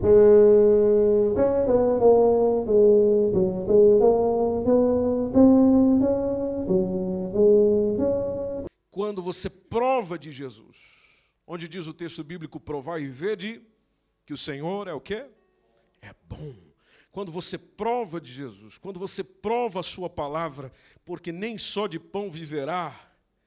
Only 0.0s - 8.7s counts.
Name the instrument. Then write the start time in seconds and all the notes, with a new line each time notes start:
tuba
0.02 G#3
1.35 C#4
1.66 B3
2.00 A#3
2.66 G#3
3.33 F#3
3.68 G#3
4.00 A#3
4.65 B3
5.33 C4
6.00 C#4
6.68 F#3
7.33 G#3
7.98 C#4